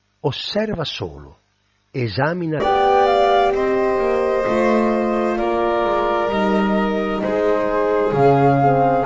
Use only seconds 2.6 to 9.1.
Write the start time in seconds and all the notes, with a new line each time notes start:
2.60 B3 G4 D5 G5
3.06 F5
3.52 C4 C5 D#5
3.98 A#3
4.46 A3 F4
5.37 A#3 A#4 D5
5.84 G#3
6.29 G3 D#4 D#5
7.22 G#3 G#4 C5
8.12 C#3 C#4 F5
8.62 C4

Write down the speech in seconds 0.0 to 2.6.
Osserva solo. Esamina